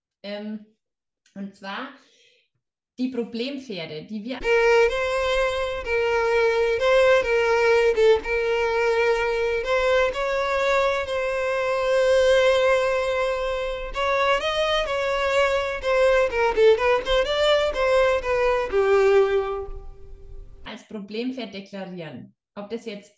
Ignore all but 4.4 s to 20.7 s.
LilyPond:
\new Staff \with { instrumentName = "violin" } { \time 4/4 \tempo 4 = 126 ais'4 c''2 ais'4~ | ais'4 c''4 ais'4. a'8 | ais'2. c''4 | cis''2 c''2~ |
c''1 | cis''4 dis''4 cis''2 | c''4 ais'8 a'8 b'8 c''8 d''4 | c''4 b'4 g'2 | }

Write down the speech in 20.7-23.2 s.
als Problempferd deklarieren. Ob das jetzt